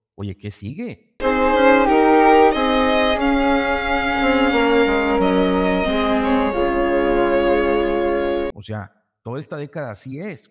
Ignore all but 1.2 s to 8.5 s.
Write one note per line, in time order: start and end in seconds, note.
1.20 1.53 C4
1.20 3.19 D#4
1.20 1.85 G#4
1.20 1.87 C5
1.53 1.86 C#4
1.85 2.54 D#4
1.85 2.52 G4
1.85 2.51 A#4
2.51 3.15 C4
2.51 4.54 G#4
2.51 3.18 D#5
3.15 4.15 C#4
3.15 5.83 C#4
3.15 5.20 F5
4.21 4.52 C4
4.52 4.85 A#3
4.52 5.88 A#4
4.85 5.18 G#3
5.18 5.85 F#3
5.18 6.20 D#5
5.83 6.52 G#3
5.83 6.50 C4
5.83 6.52 G#4
6.23 8.50 C#5
6.52 8.50 C#3
6.52 8.50 G#3
6.52 8.50 F4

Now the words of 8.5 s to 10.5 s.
O sea, toda esta década así es.